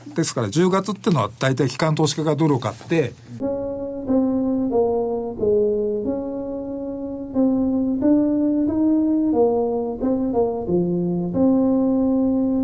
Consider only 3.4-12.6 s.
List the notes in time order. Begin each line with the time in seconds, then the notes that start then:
3.40 C#4
4.07 C4
4.70 A#3
5.39 G#3
6.04 C#4
7.34 C4
8.01 D4
8.67 D#4
9.33 A#3
10.01 C4
10.33 A#3
10.67 F3
11.33 C4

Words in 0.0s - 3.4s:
ですから10月っていうのは大体機関投資家がドルを買って